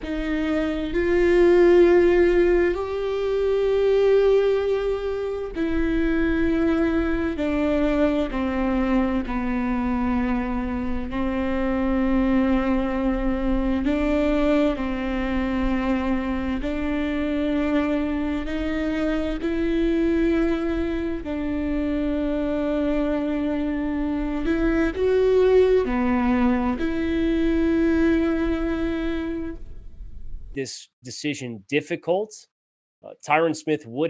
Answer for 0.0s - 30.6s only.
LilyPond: \new Staff \with { instrumentName = "viola" } { \time 4/4 \tempo 4 = 65 dis'4 f'2 g'4~ | g'2 e'2 | d'4 c'4 b2 | c'2. d'4 |
c'2 d'2 | dis'4 e'2 d'4~ | d'2~ d'8 e'8 fis'4 | b4 e'2. | }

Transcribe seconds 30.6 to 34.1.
this decision difficult uh, Tyron Smith would